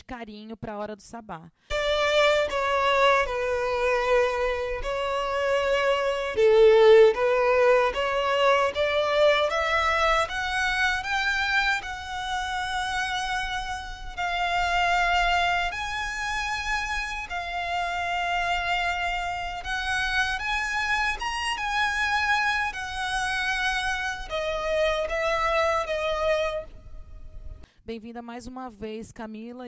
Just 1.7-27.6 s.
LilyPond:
\new Staff \with { instrumentName = "violin" } { \time 4/4 \tempo 4 = 77 d''4 cis''4 b'2 | cis''2 a'4 b'4 | cis''4 d''4 e''4 fis''4 | g''4 fis''2. |
f''2 gis''2 | f''2. fis''4 | gis''4 ais''8 gis''4. fis''4~ | fis''4 dis''4 e''4 dis''4 | }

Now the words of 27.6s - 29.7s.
Bem-vinda mais uma vez, Camila.